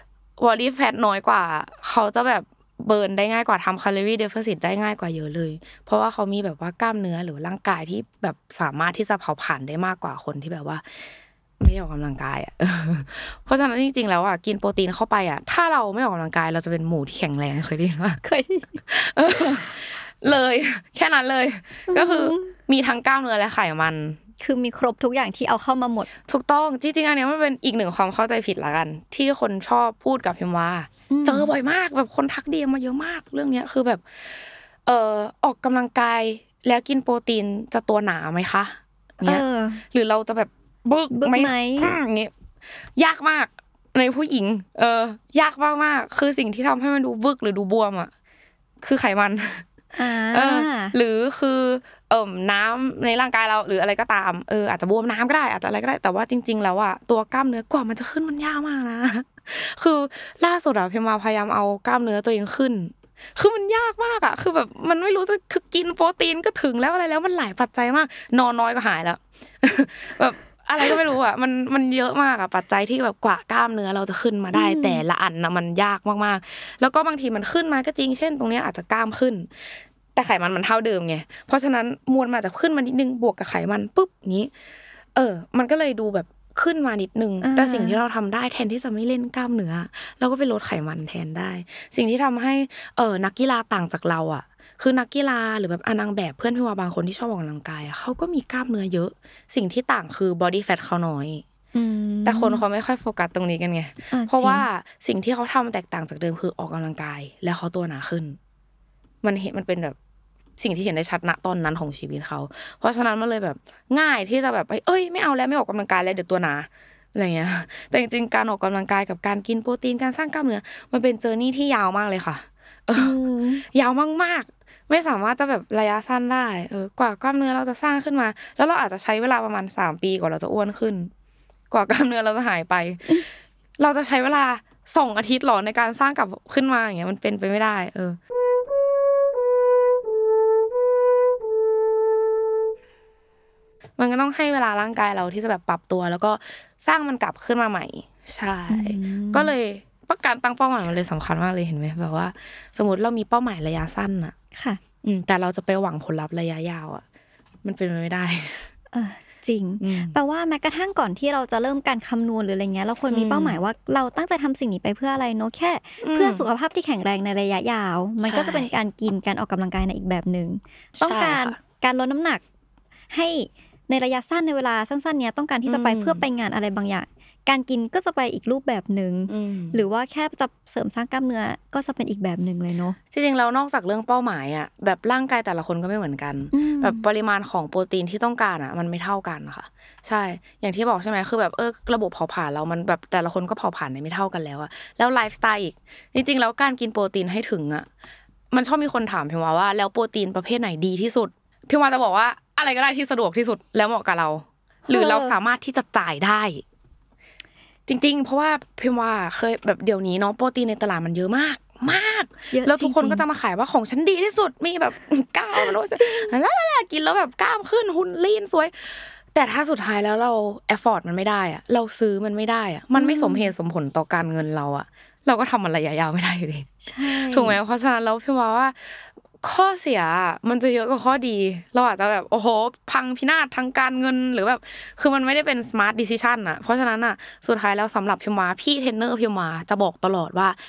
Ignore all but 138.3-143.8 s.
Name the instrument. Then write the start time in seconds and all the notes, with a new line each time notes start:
horn
138.30 B4
138.67 C#5
139.33 B4
140.03 A4
140.70 B4
141.40 A4